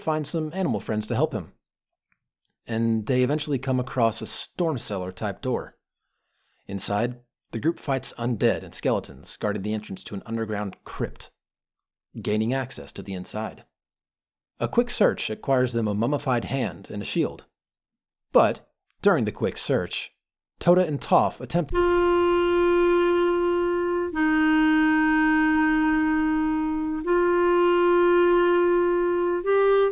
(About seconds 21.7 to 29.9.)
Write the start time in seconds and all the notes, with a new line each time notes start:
21.72 F4
24.12 D#4
27.04 F4
29.43 G4